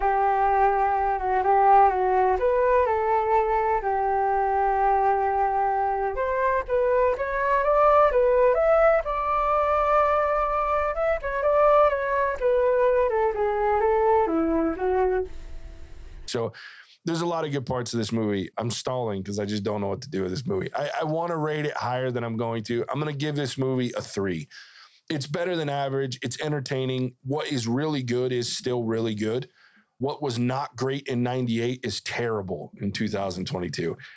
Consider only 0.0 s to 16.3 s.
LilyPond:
\new Staff \with { instrumentName = "flute" } { \time 4/4 \tempo 4 = 126 g'2~ g'8 fis'8 g'4 | fis'4 b'4 a'2 | g'1~ | g'4 c''4 b'4 cis''4 |
d''4 b'4 e''4 d''4~ | d''2. e''8 cis''8 | d''4 cis''4 b'4. a'8 | gis'4 a'4 e'4 fis'4 | }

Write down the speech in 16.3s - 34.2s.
So there's a lot of good parts of this movie. I'm stalling because I just don't know what to do with this movie. I, I want to rate it higher than I'm going to. I'm going to give this movie a three. It's better than average. It's entertaining. What is really good is still really good. What was not great in 98 is terrible in 2022.